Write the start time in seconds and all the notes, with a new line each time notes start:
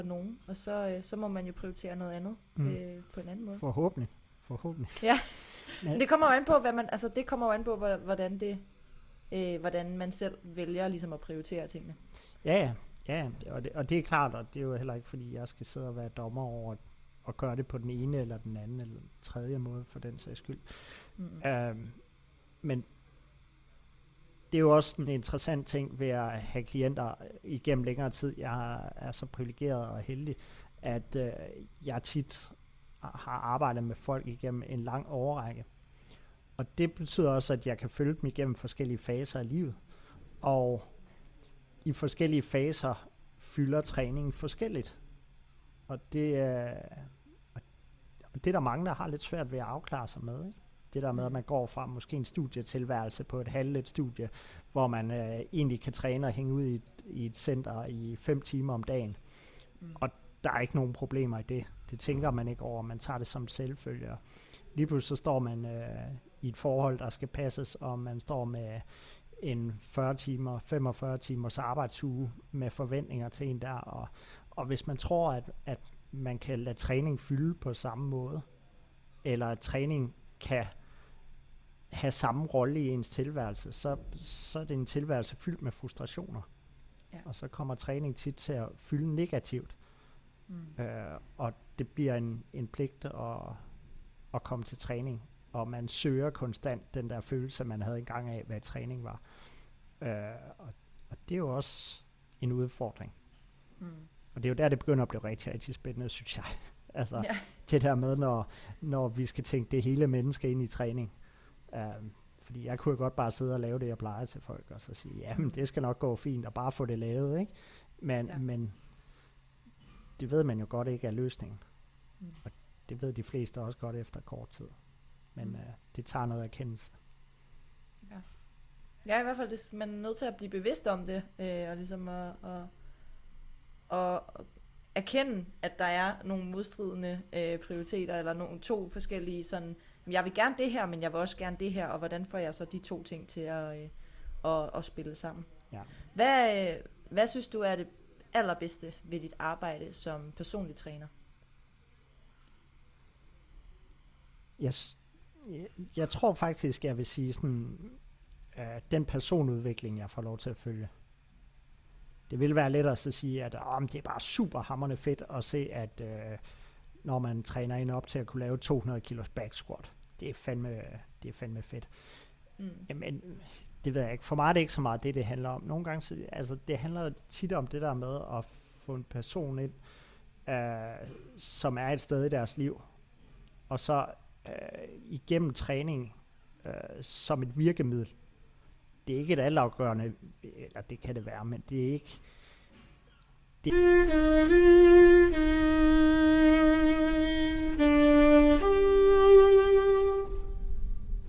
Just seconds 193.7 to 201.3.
193.70 F4
194.08 D#4
194.49 F4
195.31 D#4
197.77 D4
198.60 G4